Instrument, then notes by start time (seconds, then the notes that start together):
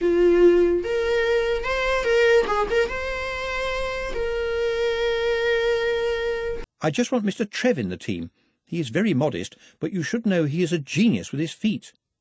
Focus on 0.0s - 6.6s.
viola
0.01 F4
0.84 A#4
1.64 C5
2.04 A#4
2.46 G#4
2.70 A#4
2.89 C5
4.14 A#4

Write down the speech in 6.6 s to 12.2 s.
I just want Mr. Trev in the team. He is very modest, but you should know he is a genius with his feet.